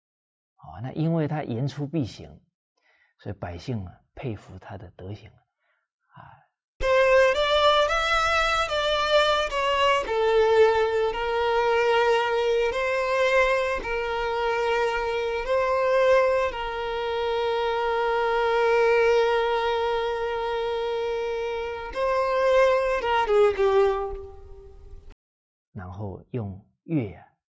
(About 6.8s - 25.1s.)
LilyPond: \new Staff \with { instrumentName = "violin" } { \time 4/4 \tempo 4 = 111 c''4 d''4 e''4. d''8~ | d''4 cis''4 a'2 | ais'2. c''4~ | c''4 ais'2. |
c''2 ais'2~ | ais'1~ | ais'1 | c''2 ais'8 gis'8 g'4 | }